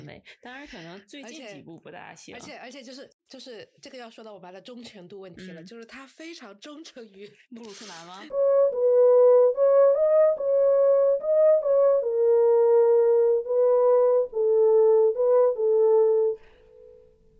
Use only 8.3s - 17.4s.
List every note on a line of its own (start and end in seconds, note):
8.30 8.71 C#5
8.72 9.54 B4
9.54 9.94 C#5
9.94 10.36 D#5
10.37 11.19 C#5
11.20 11.61 D#5
11.62 12.02 C#5
12.02 13.45 A#4
13.45 14.27 B4
14.32 15.15 A4
15.15 15.55 B4
15.55 16.38 A4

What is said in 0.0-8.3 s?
美，当然可能最近几部不大行，对而且而且就是就是这个要说到我妈的忠诚度问题了，嗯就是他非常忠诚于 布鲁斯南吗？